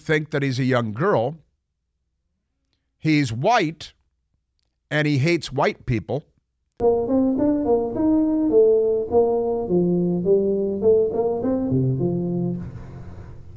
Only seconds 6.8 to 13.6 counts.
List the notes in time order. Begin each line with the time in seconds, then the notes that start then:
6.80 A#3
7.07 C4
7.38 D4
7.65 A#3
7.95 D#4
8.50 A3
9.10 A#3
9.68 F3
10.24 G3
10.81 A3
11.12 A#3
11.42 C4
11.70 C3
11.99 F3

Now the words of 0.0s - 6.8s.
think that he's a young girl. He's white and he hates white people